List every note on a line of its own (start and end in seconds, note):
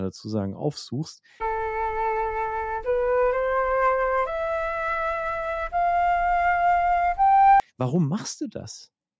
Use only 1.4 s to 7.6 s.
1.40 2.83 A4
2.84 3.32 B4
3.32 4.25 C5
4.25 5.69 E5
5.71 7.15 F5
7.16 7.60 G5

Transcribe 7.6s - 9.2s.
Warum machst du das?